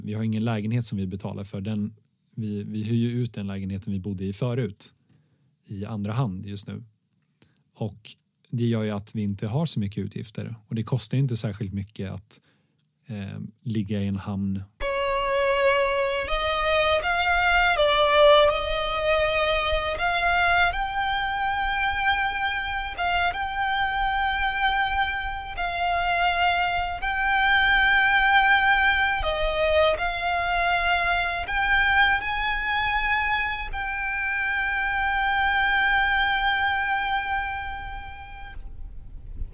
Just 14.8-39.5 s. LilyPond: \new Staff \with { instrumentName = "violin" } { \time 4/4 \tempo 4 = 81 cis''2 dis''4 f''4 | d''4 dis''2 f''4 | g''2. f''8 g''8~ | g''2~ g''8 f''4.~ |
f''8 g''2. dis''8~ | dis''8 f''2 g''4 gis''8~ | gis''4. g''2~ g''8~ | g''1 | }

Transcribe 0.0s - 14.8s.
Vi har ingen lägenhet som vi betalar för. Den, vi, vi hyr ju ut den lägenheten vi bodde i förut i andra hand just nu. Och det gör ju att vi inte har så mycket utgifter och det kostar inte särskilt mycket att eh, ligga i en hamn